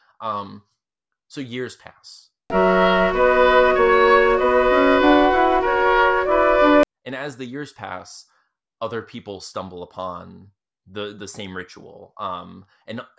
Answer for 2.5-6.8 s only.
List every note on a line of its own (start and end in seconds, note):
2.50 3.12 F#3
2.50 6.83 F#4
2.50 3.13 A#4
2.50 3.12 E5
3.12 3.75 B3
3.12 3.74 B4
3.12 3.77 D#5
3.74 4.39 A#3
3.74 4.37 C#5
4.37 4.70 B3
4.37 5.61 B4
4.37 5.00 D#5
4.70 5.00 C#4
5.00 5.32 D4
5.00 5.63 F#5
5.32 5.63 E4
5.61 6.25 F#4
5.61 6.24 A#4
5.61 6.25 C#5
6.25 6.59 E4
6.25 6.83 B4
6.25 6.83 D5
6.61 6.83 D4